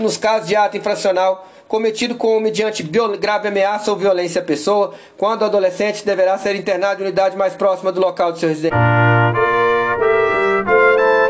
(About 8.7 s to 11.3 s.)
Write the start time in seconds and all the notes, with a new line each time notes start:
8.70 A#2 D4 F4 A#4
9.33 A#3 F4 A#4 D5
9.97 A3 G4 E5
10.32 G3
10.66 A3 F4 C5 F5
10.97 E4 A5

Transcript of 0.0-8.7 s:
nos casos de ato infracional cometido com mediante grave ameaça ou violência à pessoa, quando o adolescente deverá ser internado em unidade mais próxima do local de seu,